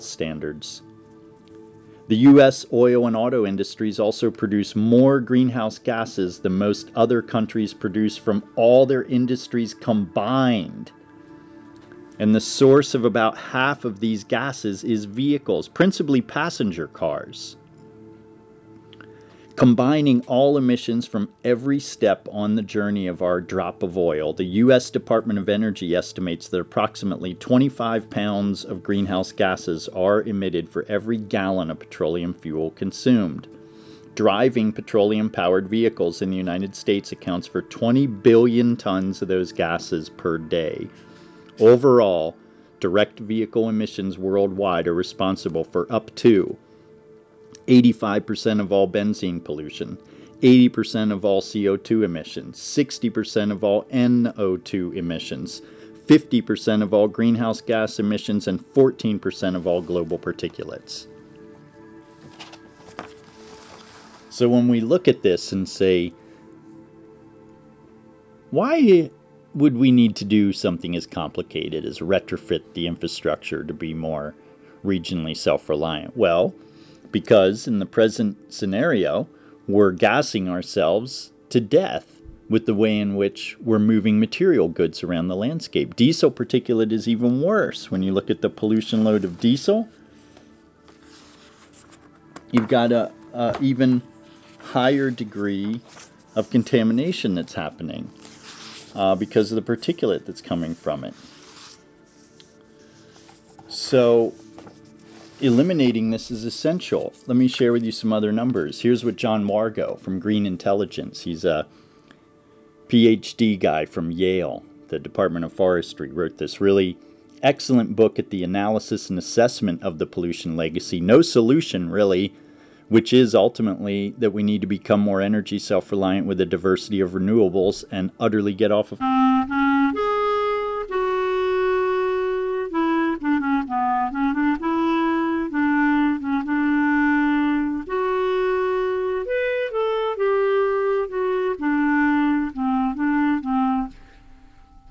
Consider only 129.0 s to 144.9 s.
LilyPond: \new Staff \with { instrumentName = "clarinet" } { \time 4/4 \tempo 4 = 129 c'4 cis'4 gis'2 | fis'1 | e'4 d'8 cis'8 b4 cis'8 d'8 | e'2 d'4. cis'8 |
d'2. fis'4~ | fis'2 b'4 a'4 | g'2 fis'4 d'4~ | d'4 c'4 d'4 c'4 | }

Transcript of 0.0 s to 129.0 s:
standards. The U.S. oil and auto industries also produce more greenhouse gases than most other countries produce from all their industries combined. And the source of about half of these gases is vehicles, principally passenger cars combining all emissions from every step on the journey of our drop of oil, the U.S. Department of Energy estimates that approximately 25 pounds of greenhouse gases are emitted for every gallon of petroleum fuel consumed. Driving petroleum powered vehicles in the United States accounts for 20 billion tons of those gases per day. Overall, direct vehicle emissions worldwide are responsible for up to 85% of all benzene pollution, 80% of all CO2 emissions, 60% of all NO2 emissions, 50% of all greenhouse gas emissions, and 14% of all global particulates. So when we look at this and say, why would we need to do something as complicated as retrofit the infrastructure to be more regionally self reliant? Well, because in the present scenario, we're gassing ourselves to death with the way in which we're moving material goods around the landscape. Diesel particulate is even worse. When you look at the pollution load of diesel, you've got a, a even higher degree of contamination that's happening uh, because of the particulate that's coming from it. So eliminating this is essential. Let me share with you some other numbers. Here's what John Wargo from Green Intelligence, he's a PhD guy from Yale, the Department of Forestry, wrote this really excellent book at the analysis and assessment of the pollution legacy. No solution, really, which is ultimately that we need to become more energy self reliant with a diversity of renewables and utterly get off of